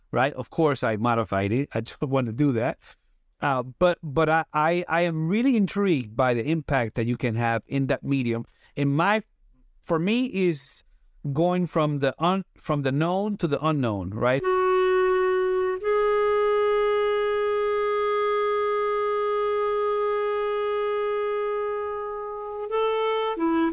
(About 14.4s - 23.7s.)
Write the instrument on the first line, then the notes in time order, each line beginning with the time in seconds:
clarinet
14.40 F#4
15.80 G#4
22.69 A4
23.37 E4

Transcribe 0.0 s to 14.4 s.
right? Of course, I modified it. I don't want to do that. Uh, but but I, I I am really intrigued by the impact that you can have in that medium. And my for me is going from the un from the known to the unknown, right?